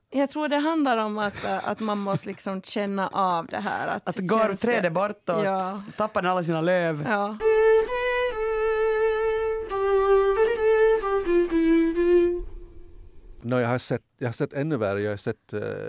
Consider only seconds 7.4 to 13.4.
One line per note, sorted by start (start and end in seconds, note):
7.40 7.85 A4
7.87 8.31 B4
8.31 9.67 A4
9.70 10.36 G4
10.36 10.47 A4
10.47 10.55 A#4
10.55 11.01 A4
11.01 11.24 G4
11.25 11.48 F4
11.50 11.94 E4
11.94 12.40 F4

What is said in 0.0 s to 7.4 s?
Jag tror det handlar om att, äh, att man måste liksom känna av det här. Att, att trädet bortåt, Ja. tappar den alla sina löv. Ja.